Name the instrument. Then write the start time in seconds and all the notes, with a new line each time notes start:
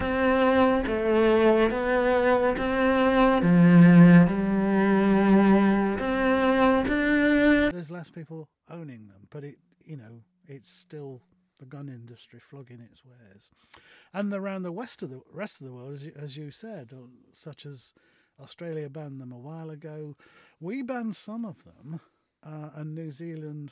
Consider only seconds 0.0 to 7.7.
cello
0.00 C4
0.86 A3
1.70 B3
2.57 C4
3.42 F3
4.27 G3
5.98 C4
6.87 D4